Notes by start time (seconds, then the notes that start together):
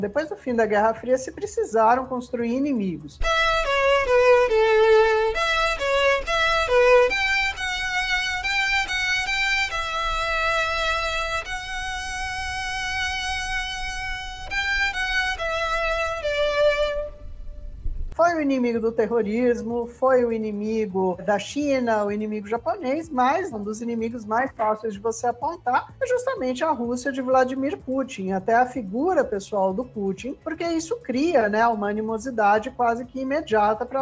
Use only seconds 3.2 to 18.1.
3.23 E5
3.64 C#5
4.06 B4
4.48 A4
5.34 E5
5.78 C#5
6.27 E5
6.68 B4
7.09 G5
7.56 F#5
8.43 G5
8.87 F#5
9.26 G5
9.70 E5
11.45 F#5
14.50 G5
14.93 F#5
15.38 E5
16.22 D5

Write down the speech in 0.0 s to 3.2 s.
Depois do fim da Guerra Fria, se precisaram construir inimigos.